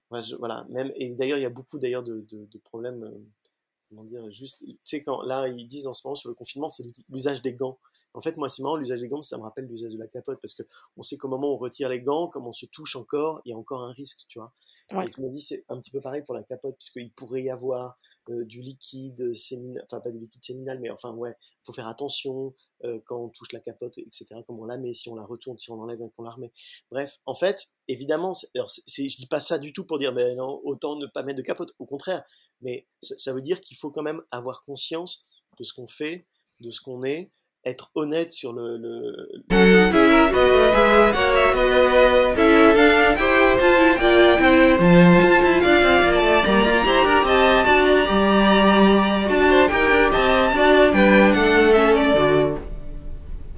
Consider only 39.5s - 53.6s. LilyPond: <<
  \new Staff \with { instrumentName = "violin" } { \time 4/4 \tempo 4 = 147 fis''4 e''4 dis''4 e''4 | fis''8 e''8 dis''2 e''4 | f''4 g''4 a''4 g''4~ | g''4 a''2 f''4~ |
f''16 a''8. ais''2 a''4~ | a''8 ais''2.~ ais''8 | a''4 g''4 a''2 | g''4 fis''4 e''8 d''4. | }
  \new Staff \with { instrumentName = "violin" } { \time 4/4 a'4 gis'8 ais'8 b'2 | cis''4 b'2 a'4~ | a'4 c''2 d''4 | c''2. d''4~ |
d''2 c''8 ais'8 dis''4 | d''1~ | d''8 c''8 ais'4 dis''4 d''4 | b'4 a'2. | }
  \new Staff \with { instrumentName = "viola" } { \time 4/4 cis'8 dis'8 e'4 fis'4 gis'4 | fis'2. e'4 | d'4 g'4 f'8 e'8 f'4 | e'4 f'2.~ |
f'4 ais4 g'2 | fis'4 g'2. | fis'4 g'2 fis'4 | d'2 cis'4 fis'4 | }
  \new Staff \with { instrumentName = "cello" } { \time 4/4 fis4 cis'4 b8 a8 gis4 | ais4 b2 cis'4 | d'4 e'4 f'4 ais4 | c'4 f4 f'8 e'8 d'8 c'8 |
ais8 a8 g8 f'8 e'8 d'8 c'4 | d'4 g2. | d'4 dis'8 d'8 c'4 d'4 | g4 a2 d4 | }
>>